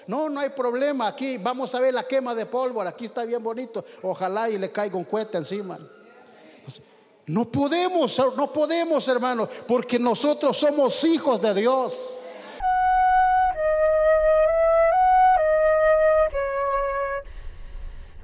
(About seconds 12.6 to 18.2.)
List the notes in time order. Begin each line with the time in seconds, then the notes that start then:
12.60 F#5
13.54 D#5
14.46 E5
14.91 F#5
15.37 D#5
16.32 C#5